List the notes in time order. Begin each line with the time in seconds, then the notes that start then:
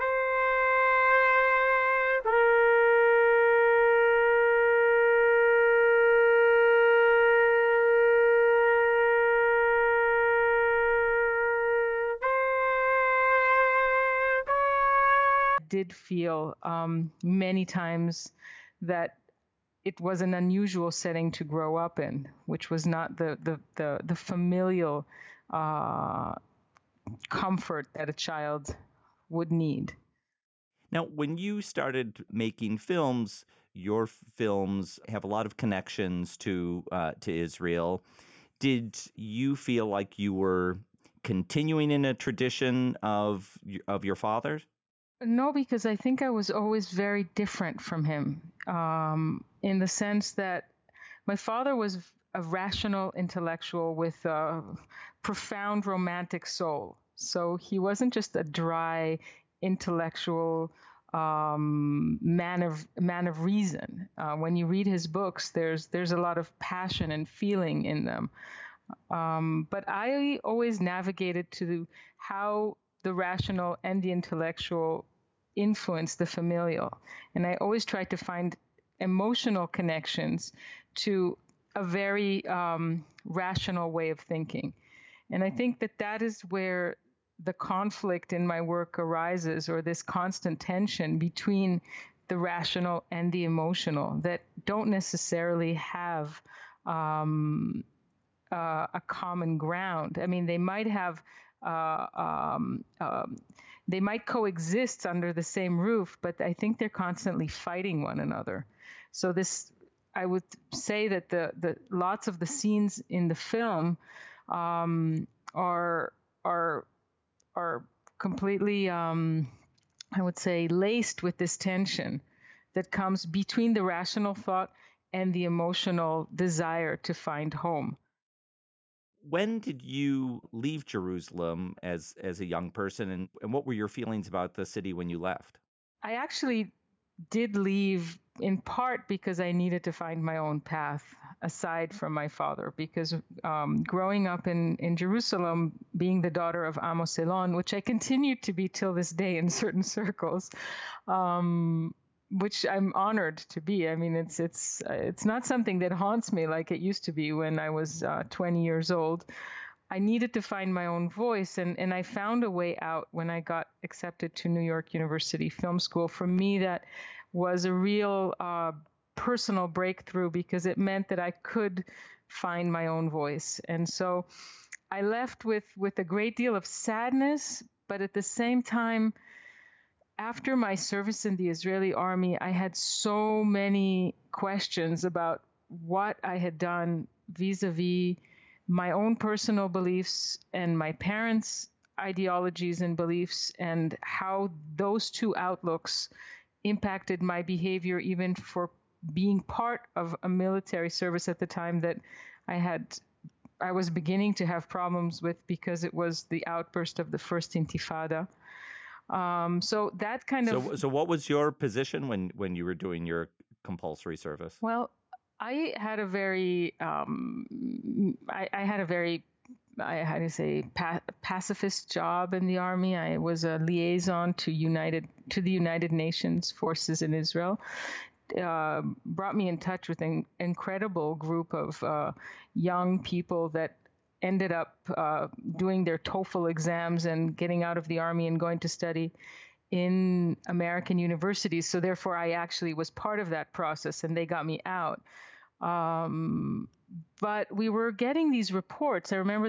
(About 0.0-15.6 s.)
0.00 C5
2.25 A#4
12.21 C5
14.47 C#5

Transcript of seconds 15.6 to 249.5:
did feel um, many times that it was an unusual setting to grow up in, which was not the the the, the familial uh, comfort that a child would need. Now, when you started making films, your films have a lot of connections to uh, to Israel did you feel like you were continuing in a tradition of of your father? No, because I think I was always very different from him, um, in the sense that my father was a rational intellectual with a profound romantic soul. So he wasn't just a dry intellectual um, man of man of reason. Uh, when you read his books, there's there's a lot of passion and feeling in them. Um, but I always navigated to how the rational and the intellectual influence the familial, and I always tried to find emotional connections to a very um, rational way of thinking. And I think that that is where the conflict in my work arises or this constant tension between the rational and the emotional that don't necessarily have um, uh, a common ground. I mean, they might have. Uh, um, um, they might coexist under the same roof, but I think they're constantly fighting one another. So this, I would say that the the lots of the scenes in the film um, are are are completely, um, I would say, laced with this tension that comes between the rational thought and the emotional desire to find home. When did you leave Jerusalem as as a young person, and, and what were your feelings about the city when you left? I actually did leave in part because I needed to find my own path aside from my father. Because um, growing up in, in Jerusalem, being the daughter of Amos Elon, which I continue to be till this day in certain circles, um, which I'm honored to be. I mean, it's it's it's not something that haunts me like it used to be when I was uh, 20 years old. I needed to find my own voice, and, and I found a way out when I got accepted to New York University Film School. For me, that was a real uh, personal breakthrough because it meant that I could find my own voice. And so I left with, with a great deal of sadness, but at the same time, after my service in the Israeli army, I had so many questions about what I had done vis a vis my own personal beliefs and my parents' ideologies and beliefs, and how those two outlooks impacted my behavior, even for being part of a military service at the time that I had. I was beginning to have problems with because it was the outburst of the first Intifada. Um, so that kind of. So, so what was your position when when you were doing your compulsory service? Well, I had a very, um, I, I, had a very, I had to say, pa- pacifist job in the army. I was a liaison to United to the United Nations forces in Israel. Uh, brought me in touch with an incredible group of uh, young people that ended up uh, doing their TOEFL exams and getting out of the army and going to study in American universities. So therefore, I actually was part of that process, and they got me out. Um, but we were getting these reports. I remember